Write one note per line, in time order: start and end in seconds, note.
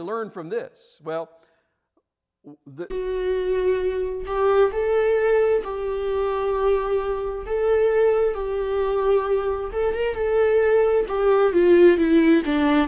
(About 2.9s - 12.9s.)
2.90 4.25 F#4
4.26 4.71 G4
4.72 5.63 A4
5.64 7.45 G4
7.45 8.34 A4
8.34 9.71 G4
9.72 9.94 A4
9.94 10.14 A#4
10.14 11.05 A4
11.08 11.52 G4
11.52 11.97 F4
11.97 12.42 E4
12.45 12.88 D4